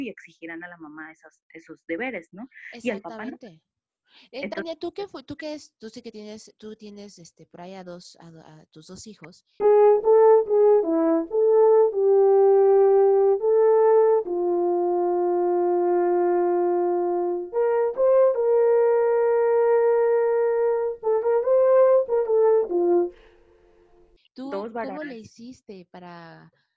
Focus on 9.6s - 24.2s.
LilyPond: \new Staff \with { instrumentName = "horn" } { \time 4/4 \tempo 4 = 142 gis'4 a'4 gis'4 e'4 | a'4. g'2~ g'8~ | g'4 a'2 f'4~ | f'1~ |
f'2~ f'8. ais'4 c''16~ | c''8. ais'2.~ ais'16~ | ais'2. a'8 ais'8 | c''4. ais'8 a'4 f'4 | }